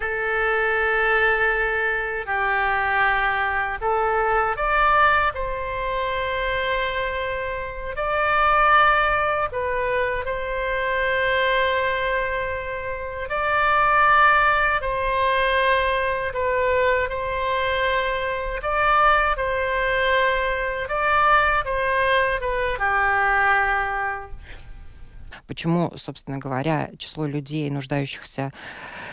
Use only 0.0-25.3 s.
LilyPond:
\new Staff \with { instrumentName = "oboe" } { \time 4/4 \tempo 4 = 79 a'2. g'4~ | g'4 a'4 d''4 c''4~ | c''2~ c''8 d''4.~ | d''8 b'4 c''2~ c''8~ |
c''4. d''2 c''8~ | c''4. b'4 c''4.~ | c''8 d''4 c''2 d''8~ | d''8 c''4 b'8 g'2 | }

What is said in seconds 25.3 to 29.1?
почему, собственно говоря, число людей, нуждающихся